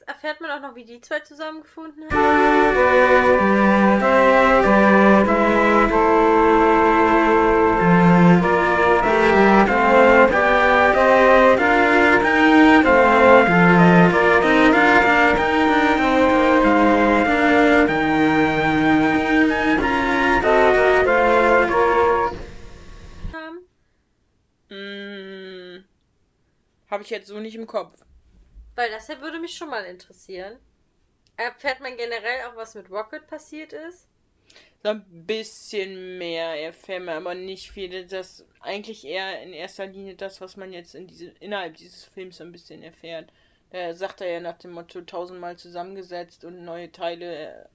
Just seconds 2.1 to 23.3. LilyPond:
<<
  \new Staff \with { instrumentName = "trumpet" } { \time 4/4 \tempo 4 = 95 d''2. e''4 | d''4 e''4 c''2~ | c''2 d''4 e''4 | f''4 g''4 dis''4 f''4 |
g''4 f''4. dis''8 d''8 dis''8 | f''4 g''2 f''4~ | f''4 g''2~ g''8 gis''8 | ais''4 dis''4 f''4 cis''4 | }
  \new Staff \with { instrumentName = "saxophone" } { \time 4/4 a'4 b'2 c''4 | b'2 a'2~ | a'2 ais'2 | c''4 d''4 c''4 ais'4~ |
ais'4 c''4 a'4 ais'4~ | ais'2 c''2 | ais'1~ | ais'4 a'8 ais'8 c''4 ais'4 | }
  \new Staff \with { instrumentName = "cello" } { \time 4/4 fis'2 g'2~ | g'4 e'2.~ | e'4 f'2 g'4 | c'4 g'2 f'4 |
dis'4 c'4 f'4. dis'8 | f'8 d'8 dis'2. | d'4 dis'2. | f'4 fis'4 f'2 | }
  \new Staff \with { instrumentName = "cello" } { \time 4/4 d'4 b4 g4 c'4 | g4 gis4 a2~ | a4 f4 ais4 a8 g8 | a4 b4 c'4 d'4 |
dis'4 a4 f4 ais8 c'8 | d'8 ais8 dis'8 d'8 c'8 ais8 gis4 | ais4 dis2 dis'4 | cis'4 c'8 ais8 a4 ais4 | }
>>